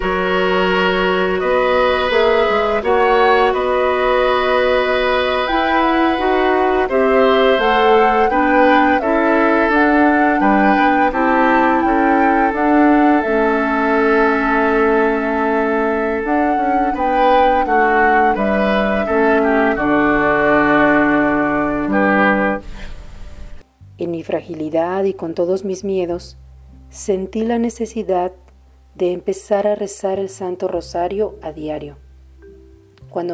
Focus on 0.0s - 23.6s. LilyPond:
<<
  \new Staff \with { instrumentName = "flute" } { \time 4/4 \tempo 4 = 85 cis''2 dis''4 e''4 | fis''4 dis''2~ dis''8. g''16~ | g''16 fis''4. e''4 fis''4 g''16~ | g''8. e''4 fis''4 g''4 a''16~ |
a''8. g''4 fis''4 e''4~ e''16~ | e''2. fis''4 | g''4 fis''4 e''2 | d''2. b'4 | }
  \new Staff \with { instrumentName = "oboe" } { \time 4/4 ais'2 b'2 | cis''4 b'2.~ | b'4.~ b'16 c''2 b'16~ | b'8. a'2 b'4 g'16~ |
g'8. a'2.~ a'16~ | a'1 | b'4 fis'4 b'4 a'8 g'8 | fis'2. g'4 | }
  \new Staff \with { instrumentName = "clarinet" } { \time 4/4 fis'2. gis'4 | fis'2.~ fis'8. e'16~ | e'8. fis'4 g'4 a'4 d'16~ | d'8. e'4 d'2 e'16~ |
e'4.~ e'16 d'4 cis'4~ cis'16~ | cis'2. d'4~ | d'2. cis'4 | d'1 | }
  \new Staff \with { instrumentName = "bassoon" } { \time 4/4 fis2 b4 ais8 gis8 | ais4 b2~ b8. e'16~ | e'8. dis'4 c'4 a4 b16~ | b8. cis'4 d'4 g8 b8 c'16~ |
c'8. cis'4 d'4 a4~ a16~ | a2. d'8 cis'8 | b4 a4 g4 a4 | d2. g4 | }
>>